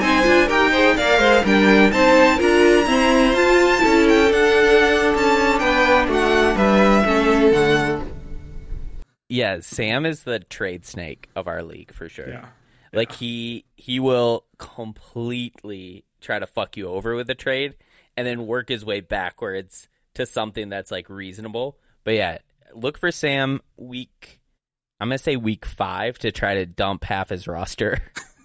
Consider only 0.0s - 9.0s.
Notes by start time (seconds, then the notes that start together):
0.00 C4 D#4 C5 G#5
0.23 D4 F4
0.46 D#4 G4 A#4 G5
0.71 G#4 C5
0.96 A#3 A#4 D5 F5
1.18 G#3 C5
1.43 G3 D4 A#4 G5
1.91 C4 D#4 C5 A5
2.36 D4 F4 A#4 A#5
2.85 C4 E4 C5
3.32 F4 A5
3.78 E4 A4
3.85 C#4
4.08 G5
4.31 D4 F#5
5.14 C#4 A5
5.58 B3 B4 G5
6.07 A3 F#4 F#5
6.55 G3 B4 E5
7.05 A3 C#4 A4
7.51 D3 A3 F#5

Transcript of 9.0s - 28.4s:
Yeah, Sam is the trade snake of our league for sure. Yeah. Like he he will completely try to fuck you over with a trade and then work his way backwards to something that's like reasonable. But yeah, look for Sam week I'm to say week 5 to try to dump half his roster